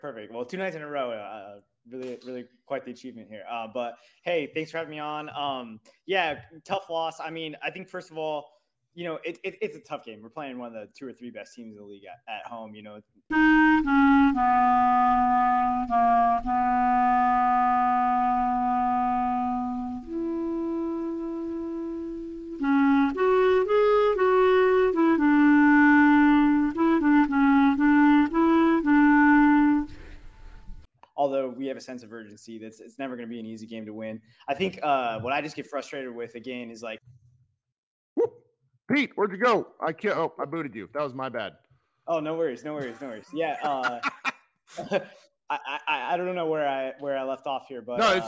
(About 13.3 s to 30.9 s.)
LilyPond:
\new Staff \with { instrumentName = "clarinet" } { \time 4/4 \tempo 4 = 116 dis'4 cis'4 b2~ | b4 ais4 b2~ | b1~ | b4 e'2.~ |
e'2 cis'4 fis'4 | gis'4 fis'4. e'8 d'4~ | d'2 e'8 d'8 cis'4 | d'4 e'4 d'2 | }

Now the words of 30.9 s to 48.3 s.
although we have a sense of urgency, that's it's never going to be an easy game to win. I think uh, what I just get frustrated with again is like, Pete, where'd you go? I can't. Oh, I booted you. That was my bad. Oh, no worries, no worries, no worries. Yeah, uh, I, I I don't know where I where I left off here, but no, it's